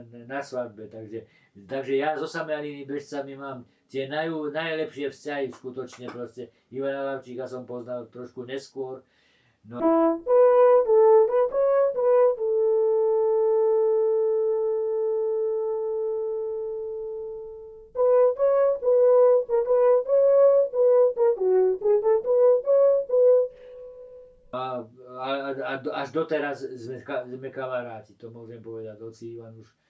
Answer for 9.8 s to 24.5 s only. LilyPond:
\new Staff \with { instrumentName = "horn" } { \time 4/4 \tempo 4 = 140 e'4 b'4. a'4 b'8 | cis''4 b'4 a'2~ | a'1~ | a'1~ |
a'2. b'4 | cis''4 b'4. ais'8 b'4 | cis''4. b'4 ais'8 fis'4 | gis'8 a'8 b'4 cis''4 b'4 | }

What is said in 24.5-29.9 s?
a, a, a až doteraz sme, sme kamaráti, to môžem povedať, oci Ivan už